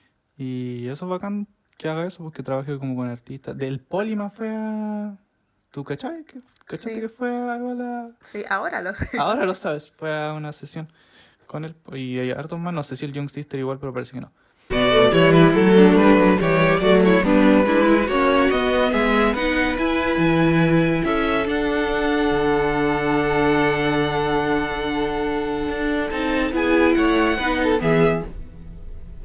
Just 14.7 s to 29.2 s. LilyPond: <<
  \new Staff \with { instrumentName = "violin" } { \time 4/4 \tempo 4 = 142 d''4 cis''8 b'8 a'4 b'4 | cis''4 d''8 cis''8 b'2 | cis''4 dis''4 e''4 fis''4 | gis''2. e''4 |
fis''1~ | fis''1~ | fis''2. a''4 | gis''4 fis''2 e''4 | }
  \new Staff \with { instrumentName = "violin" } { \time 4/4 fis'4 e'4. d'4. | g'4 fis'8 e'8 d'4 e'4 | fis'2 gis'4 b'4~ | b'2. a'4~ |
a'1~ | a'1~ | a'1 | gis'4 cis''4 b'8 a'8 gis'4 | }
  \new Staff \with { instrumentName = "viola" } { \time 4/4 b8 a8 g4 a2 | g4 a4 b4 d'8 e'8 | cis'4 b2 dis'4 | e'1 |
d'1~ | d'1~ | d'2. dis'4 | e'2 dis'4 b4 | }
  \new Staff \with { instrumentName = "cello" } { \time 4/4 b,4 e4 fis4 g8 fis8 | e4 fis4 g4 gis4 | ais4 b4 gis4 b4 | e'4 e2 cis'4 |
d'2 d2~ | d1~ | d2 d'4 c'4 | b4 a4 b4 e4 | }
>>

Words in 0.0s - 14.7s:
Y eso es bacán que haga eso, porque trabaje como con artistas. Del Polima fue a... ¿Tú cachai? ¿Que- ¿Cachaste Sí. que fue a, la... sí, ahora lo sé. Ahora lo sabes, fue a una sesión con él. Y hay hartos más, no sé si el Young Sister igual, pero parece que no.